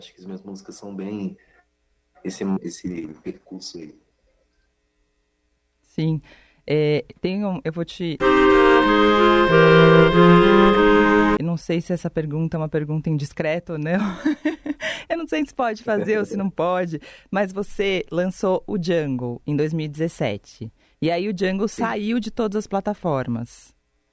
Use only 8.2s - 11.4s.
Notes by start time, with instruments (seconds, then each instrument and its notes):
8.20 cello C4, clarinet D#4 G4, oboe C5
8.50 cello A#3
8.83 cello G#3, clarinet G#4
9.16 clarinet F4
9.48 cello E3, clarinet G4 A#4
10.11 cello F3, clarinet F4 G#4
10.41 cello G3
10.72 cello G#3, clarinet D#4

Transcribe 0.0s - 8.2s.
Acho que as minhas músicas são bem esse, esse percurso aí. Sim. É, tem um, eu vou te.